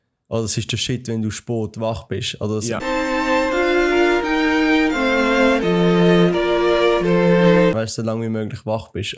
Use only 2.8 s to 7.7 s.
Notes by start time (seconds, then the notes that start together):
2.80 C4 D#4 C5 A5
3.49 D4 F4 F5
3.90 A#4
4.21 D#4 G5
4.89 A3 C4 C5 F5
5.59 F3 F4 A4 D#5
6.32 A#3 A#4 D5
7.00 F3 A4 C5
7.39 D#4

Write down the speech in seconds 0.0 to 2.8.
oder es ist der Shit, wenn du spät wach bist, oder so, Ja.